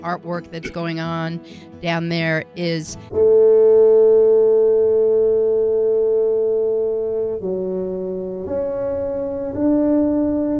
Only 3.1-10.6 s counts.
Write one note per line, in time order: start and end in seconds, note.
3.12 7.40 A3
7.40 8.46 F#3
8.46 9.53 C#4
9.54 10.59 D4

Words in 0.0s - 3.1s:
artwork that's going on down there is